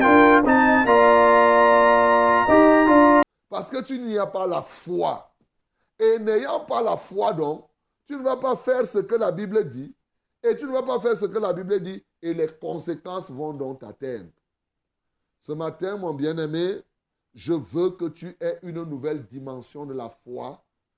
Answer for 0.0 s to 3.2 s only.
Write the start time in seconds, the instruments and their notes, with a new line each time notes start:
0.00 tuba D4, trombone F4, horn A#4, trumpet G5
0.44 tuba C4, trombone D#4, horn D#5, trumpet A5
0.85 tuba A#3, trombone F4, horn D5, trumpet A#5
2.45 tuba D#4, trombone G4, horn D#5
2.86 tuba D4, trombone F4, horn D5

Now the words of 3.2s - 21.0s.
Parce que tu n'y as pas la foi. Et n'ayant pas la foi, donc, tu ne vas pas faire ce que la Bible dit. Et tu ne vas pas faire ce que la Bible dit. Et les conséquences vont donc t'atteindre. Ce matin, mon bien-aimé, je veux que tu aies une nouvelle dimension de la foi